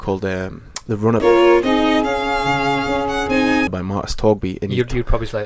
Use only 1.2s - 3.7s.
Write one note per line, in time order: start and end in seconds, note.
1.20 1.62 A#3
1.20 1.63 F4
1.20 1.61 A#4
1.20 1.62 C#5
1.62 2.03 C4
1.62 2.03 D#4
1.62 3.67 G#4
1.62 2.04 D#5
2.03 2.44 C#4
2.03 3.27 C#4
2.03 3.07 F5
2.44 2.86 C#3
2.86 3.27 C#4
3.08 3.29 F#5
3.28 3.67 C4
3.28 3.67 D#4
3.28 3.67 G#5